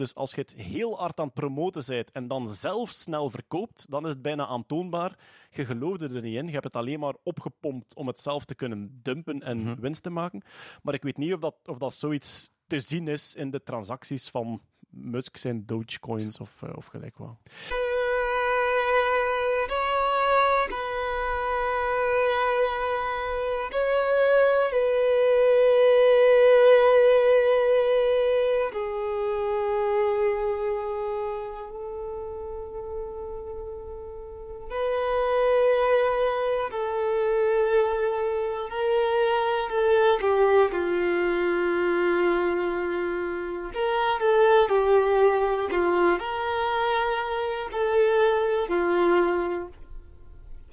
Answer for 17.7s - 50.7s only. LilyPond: \new Staff \with { instrumentName = "violin" } { \time 4/4 \tempo 4 = 60 b'2 cis''4 b'4~ | b'2 cis''4 b'4~ | b'2. gis'4~ | gis'2 a'2~ |
a'4 b'2 a'4~ | a'4 ais'4 a'8 g'8 f'4~ | f'2 ais'8 a'8 g'4 | f'8 ais'4. a'4 f'4 | }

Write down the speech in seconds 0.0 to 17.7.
Dus als je het heel hard aan het promoten bent en dan zelf snel verkoopt, dan is het bijna aantoonbaar. Je geloofde er niet in. Je hebt het alleen maar opgepompt om het zelf te kunnen dumpen en winst te maken. Maar ik weet niet of dat, of dat zoiets te zien is in de transacties van Musk zijn Dogecoins of, eh, of gelijk wat.